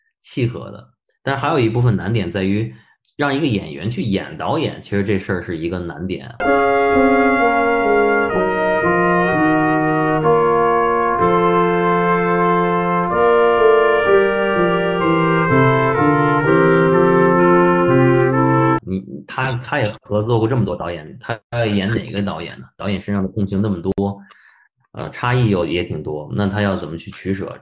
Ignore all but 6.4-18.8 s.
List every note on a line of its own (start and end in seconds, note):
6.40 8.33 C#4
6.40 6.91 C#4
6.40 7.38 G#4
6.40 8.29 F5
6.93 7.39 C4
7.38 7.82 A#3
7.38 11.18 A#4
7.82 8.29 G#3
8.29 8.80 F#3
8.29 10.19 D#5
8.38 8.83 D#4
8.82 9.30 F3
8.82 9.27 F4
9.27 10.22 D#3
9.27 10.22 F#4
10.22 11.17 A#3
10.22 14.03 F4
10.22 11.18 C#5
11.18 13.10 F3
11.18 13.09 A4
11.18 13.09 C5
13.09 13.57 A#3
13.09 15.48 A#4
13.09 15.00 D5
13.57 14.05 A3
14.05 14.54 G3
14.05 15.48 G4
14.55 15.01 F3
15.00 15.48 E3
15.00 15.93 C5
15.48 15.97 C3
15.48 15.95 E4
15.48 16.43 A4
15.93 16.44 D3
15.93 16.43 F4
15.93 16.88 A#4
16.44 16.91 E3
16.44 18.78 C4
16.44 17.36 G4
16.91 17.86 F3
16.91 17.87 A4
17.36 18.31 F4
17.86 18.78 C3
17.86 18.32 G4
18.32 18.78 E4
18.32 18.78 A4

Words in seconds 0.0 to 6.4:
契合的，但是还有一部分难点在于让一个演员去演导演，其实这事儿是一个难点。